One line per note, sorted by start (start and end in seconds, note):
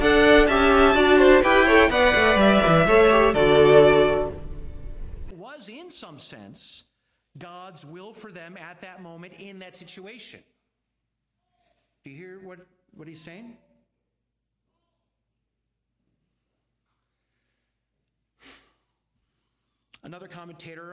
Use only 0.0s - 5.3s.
0.00 0.47 D4
0.00 0.48 A4
0.00 0.48 D5
0.00 0.46 F#5
0.46 0.94 C#4
0.46 0.94 G4
0.46 0.95 E5
0.46 1.41 A5
0.94 1.42 D4
0.94 1.42 F#4
0.94 1.18 D5
1.18 1.42 C5
1.42 1.89 E4
1.42 1.67 G4
1.42 1.65 B4
1.42 1.90 G5
1.65 1.89 A4
1.65 1.89 C#5
1.89 2.13 B3
1.89 2.85 B4
1.89 2.86 D5
1.89 2.38 F#5
2.15 2.35 A3
2.35 2.59 G3
2.35 3.34 E5
2.66 2.86 E3
2.86 3.33 A3
2.86 3.10 A4
2.86 3.33 C#5
3.10 3.34 G4
3.33 4.29 D3
3.33 4.31 F#4
3.33 4.28 A4
3.33 4.29 D5